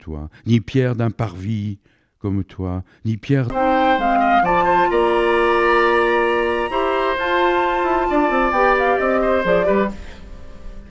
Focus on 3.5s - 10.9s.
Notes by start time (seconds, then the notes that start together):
3.50 C4 D#4 C5 G5
3.98 G#3 C4 F5
4.19 D#5
4.41 F3 F4 D5 A5
4.64 C5
4.90 A#3 D5 A#5
6.69 E4 G4 C5
7.17 F4 A5
7.83 E4
8.10 D4 D5
8.29 C4
8.51 B3 G4 G5
8.78 F5
8.98 C4 D#5
9.21 C5
9.43 F3 G#4 D5
9.64 G3 G4 B4